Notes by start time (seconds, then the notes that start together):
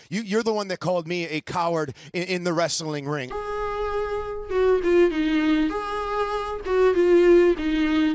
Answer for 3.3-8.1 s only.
3.30 G#4
4.50 F#4
4.83 F4
5.10 D#4
5.69 G#4
6.65 F#4
6.94 F4
7.58 D#4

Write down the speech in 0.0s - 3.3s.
You you're the one that called me a coward in, in the wrestling ring.